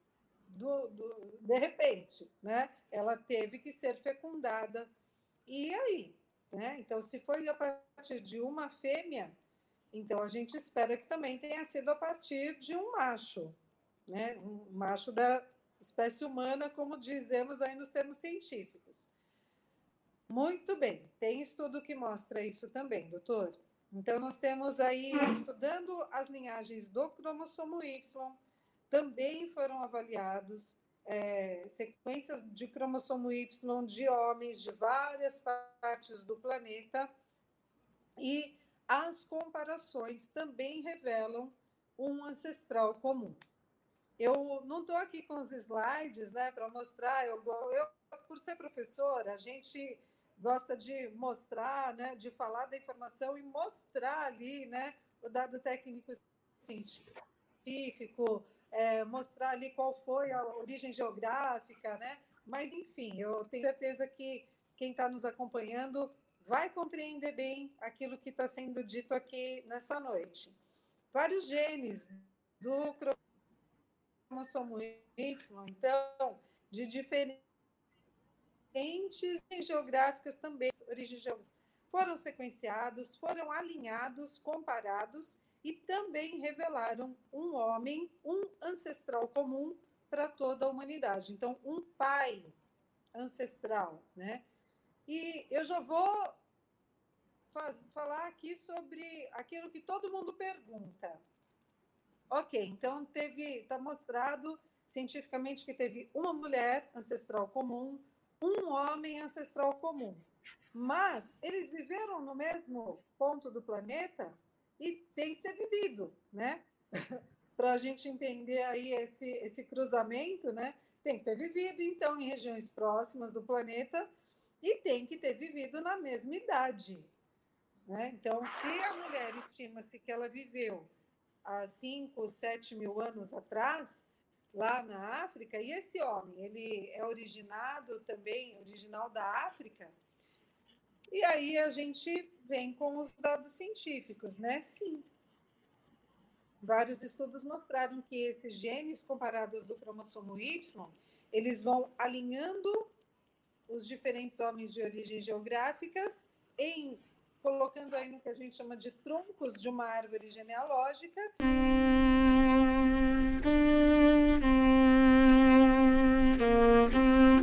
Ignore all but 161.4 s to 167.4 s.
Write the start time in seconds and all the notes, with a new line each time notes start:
161.40 C4
163.44 D4
164.41 C4
166.39 A#3
166.93 C4